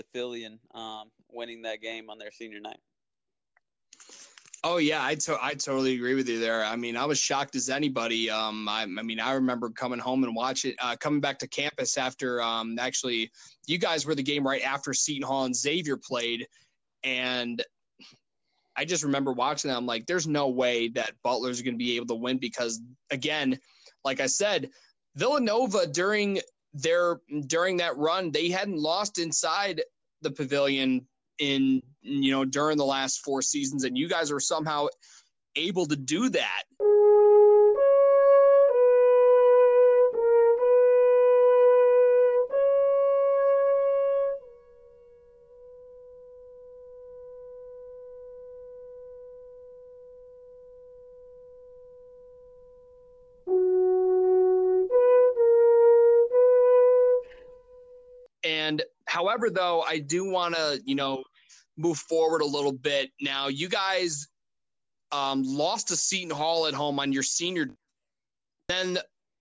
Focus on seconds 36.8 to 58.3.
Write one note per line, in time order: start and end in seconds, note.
36.80 37.74 G#4
37.74 38.69 C#5
38.69 40.12 B4
40.13 40.57 A#4
40.57 42.48 B4
42.50 44.40 C#5
44.40 53.45 B4
53.47 54.90 F#4
54.90 55.35 B4
55.35 56.31 A#4
56.31 57.26 B4